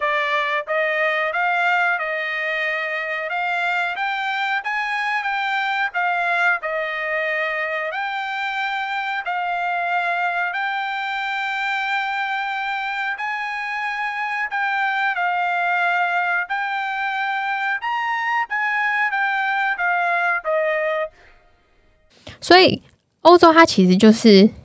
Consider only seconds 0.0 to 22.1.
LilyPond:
\new Staff \with { instrumentName = "trumpet" } { \time 4/4 \tempo 4 = 91 d''4 dis''4 f''4 dis''4~ | dis''4 f''4 g''4 gis''4 | g''4 f''4 dis''2 | g''2 f''2 |
g''1 | gis''2 g''4 f''4~ | f''4 g''2 ais''4 | gis''4 g''4 f''4 dis''4 | }